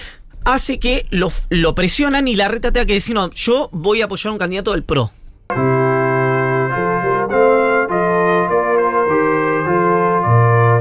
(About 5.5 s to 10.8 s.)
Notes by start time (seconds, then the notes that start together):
5.50 C3 E4 G4 C5
6.70 F3 F4 A4
7.01 G3 A#4
7.29 A3 C4 C5 F5
7.88 F3 F4 A4 D#5
8.48 A#3 A#4 D5
8.77 C5
9.06 D#3 G4
9.65 F3 F4 A4
10.22 A#2 A#4 D5